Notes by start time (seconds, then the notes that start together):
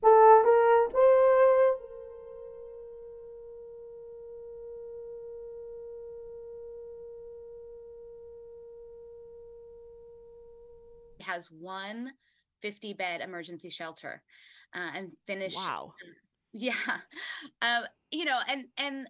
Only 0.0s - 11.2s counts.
0.02 A4
0.44 A#4
0.93 C5
1.80 A#4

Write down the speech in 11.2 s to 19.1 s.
has one 50 bed emergency shelter uh, and finish. Wow. Yeah. Um, you know, and and